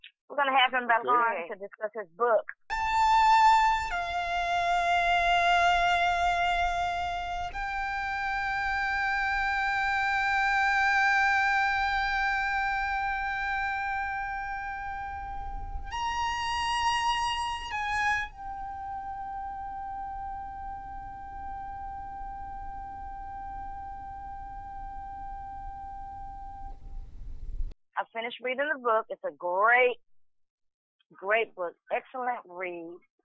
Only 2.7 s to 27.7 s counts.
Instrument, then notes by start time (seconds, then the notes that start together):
violin
2.70 A5
3.90 F5
7.52 G5
15.91 A#5
17.71 G#5
18.31 G5